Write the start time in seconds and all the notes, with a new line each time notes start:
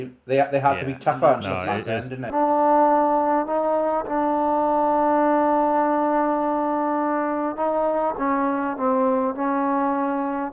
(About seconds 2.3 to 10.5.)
2.30 D4
3.46 D#4
4.05 D4
7.56 D#4
8.17 C#4
8.76 C4
9.34 C#4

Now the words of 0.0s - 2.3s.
They, they, they had to be tougher and No, stuff back it- then, it's, didn't they?